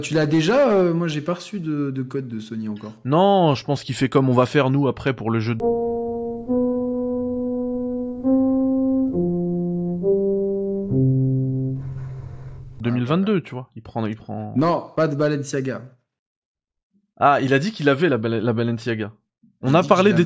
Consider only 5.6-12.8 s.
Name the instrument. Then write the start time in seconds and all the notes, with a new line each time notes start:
tuba
5.60 A#3
6.47 B3
8.23 C4
9.13 F3
10.01 G3
10.90 C3